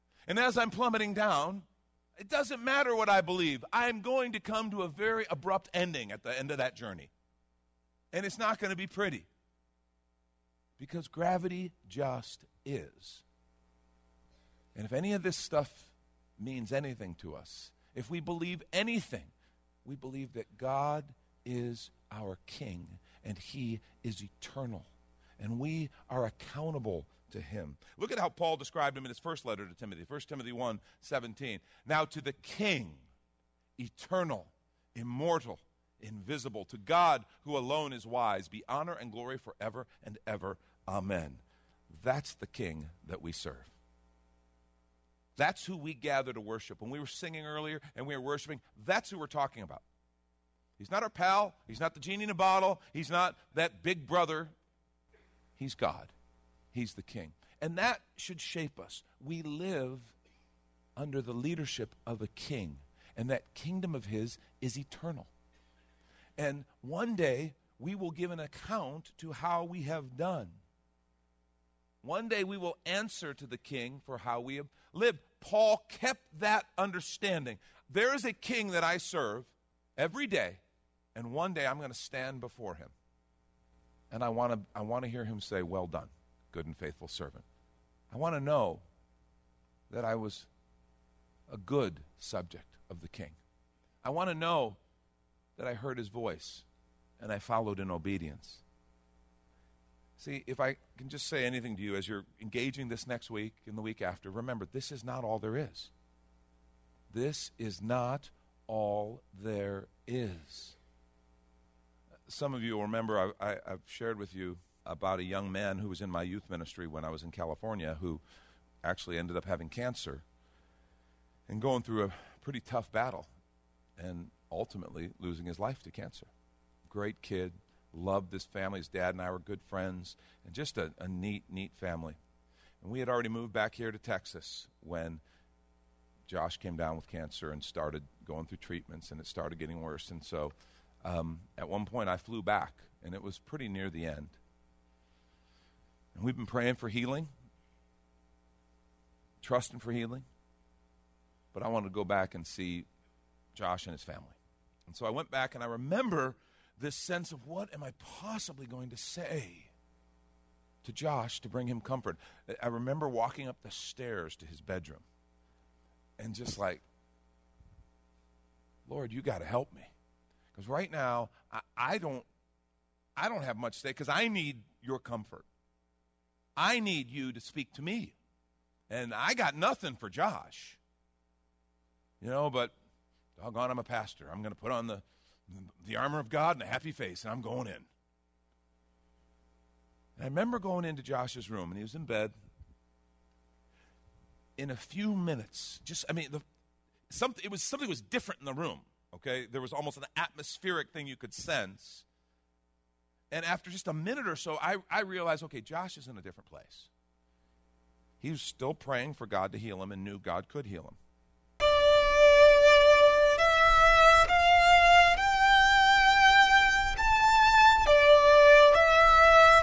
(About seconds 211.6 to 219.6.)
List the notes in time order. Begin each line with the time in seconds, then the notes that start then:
211.60 D5
213.37 E5
214.28 F5
215.16 G5
216.97 A5
217.86 D5
218.74 E5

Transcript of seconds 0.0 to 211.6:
And as I'm plummeting down, it doesn't matter what I believe. I'm going to come to a very abrupt ending at the end of that journey. And it's not going to be pretty. Because gravity just is. And if any of this stuff means anything to us, if we believe anything, we believe that God is our King and He is eternal and we are accountable to him. Look at how Paul described him in his first letter to Timothy, 1 Timothy 1 17. Now to the King, eternal, immortal, invisible, to God who alone is wise, be honor and glory forever and ever. Amen. That's the King that we serve. That's who we gather to worship. When we were singing earlier and we were worshiping, that's who we're talking about. He's not our pal. He's not the genie in a bottle. He's not that big brother He's God, He's the King. And that should shape us. We live under the leadership of a king, and that kingdom of His is eternal. And one day, we will give an account to how we have done. One day we will answer to the king for how we have lived. Paul kept that understanding. There is a king that I serve every day, and one day I'm going to stand before him. And I want to I want to hear him say, "Well done, good and faithful servant." I want to know that I was a good subject of the king. I want to know that I heard his voice and I followed in obedience. See, if I can just say anything to you as you're engaging this next week and the week after, remember, this is not all there is. This is not all there is. Some of you will remember I, have shared with you about a young man who was in my youth ministry when I was in California who actually ended up having cancer and going through a pretty tough battle and ultimately losing his life to cancer. Great kid, loved his family. His dad and I were good friends, and just a, a neat, neat family. And we had already moved back here to Texas when Josh came down with cancer and started going through treatments, and it started getting worse. And so um, at one point, I flew back, and it was pretty near the end. And we've been praying for healing, trusting for healing. But I wanted to go back and see Josh and his family. And so I went back, and I remember this sense of what am I possibly going to say to Josh to bring him comfort. I remember walking up the stairs to his bedroom and just like, Lord, you got to help me. Because right now, I, I, don't, I don't have much to say because I need your comfort. I need you to speak to me. And I got nothing for Josh. You know, but doggone, I'm a pastor. I'm going to put on the, the armor of God and a happy face, and I'm going in. And I remember going into Josh's room, and he was in bed. In a few minutes, just I mean, the, something it was something was different in the room. Okay, there was almost an atmospheric thing you could sense. And after just a minute or so, I, I realized, okay, Josh is in a different place. He was still praying for God to heal him and knew God could heal him.